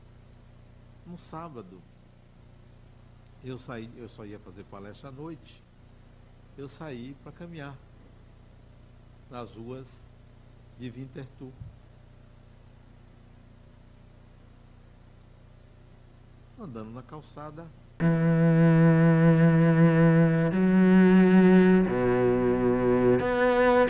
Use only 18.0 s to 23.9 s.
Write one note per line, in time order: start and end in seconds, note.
18.00 20.51 E3
20.51 21.86 F#3
21.86 23.19 B2
23.19 23.87 B3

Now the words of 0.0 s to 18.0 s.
No sábado, eu saí, eu só ia fazer palestra à noite. Eu saí para caminhar nas ruas de Winterthur. Andando na calçada,